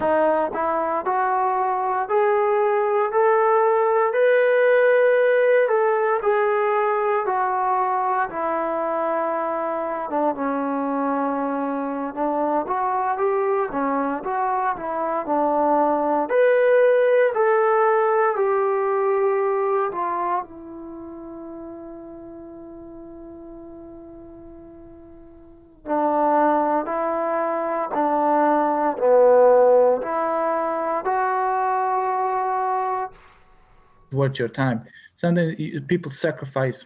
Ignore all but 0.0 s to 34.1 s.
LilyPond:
\new Staff \with { instrumentName = "trombone" } { \time 4/4 \tempo 4 = 58 dis'8 e'8 fis'4 gis'4 a'4 | b'4. a'8 gis'4 fis'4 | e'4.~ e'16 d'16 cis'4.~ cis'16 d'16~ | d'16 fis'8 g'8 cis'8 fis'8 e'8 d'4 b'16~ |
b'8. a'4 g'4. f'8 e'16~ | e'1~ | e'4 d'4 e'4 d'4 | b4 e'4 fis'2 | }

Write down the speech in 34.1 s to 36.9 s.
yeah. worth your time sometimes people sacrifice